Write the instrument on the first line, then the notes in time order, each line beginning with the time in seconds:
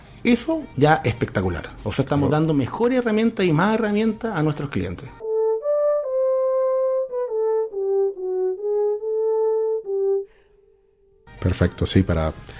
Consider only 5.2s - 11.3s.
horn
5.20 A4
5.61 D5
6.03 C5
7.09 B4
7.27 A4
7.71 G4
8.15 F#4
8.57 G#4
8.99 A4
9.84 G4